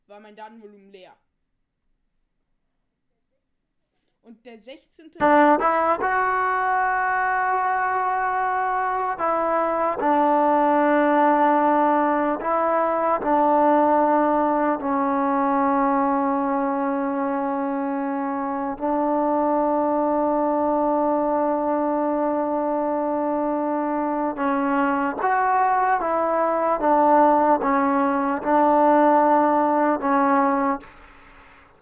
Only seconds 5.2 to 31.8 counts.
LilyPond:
\new Staff \with { instrumentName = "trombone" } { \time 4/4 \tempo 4 = 75 d'8 e'8 fis'2.~ | fis'4 e'4 d'2~ | d'4 e'4 d'2 | cis'1~ |
cis'4 d'2.~ | d'1 | cis'4 fis'4 e'4 d'4 | cis'4 d'2 cis'4 | }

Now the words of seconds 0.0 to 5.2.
war mein Datenvolumen leer. Und der 16.